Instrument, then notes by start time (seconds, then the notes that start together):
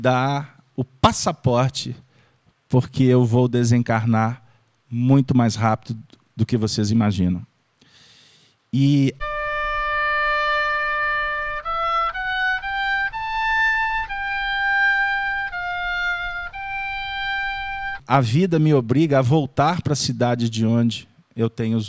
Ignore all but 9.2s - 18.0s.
oboe
9.20 D5
11.63 E5
12.13 F#5
12.61 G5
13.12 A5
14.08 G5
15.51 F5
16.52 G5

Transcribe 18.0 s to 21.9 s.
a vida me obriga a voltar para a cidade de onde eu tenho os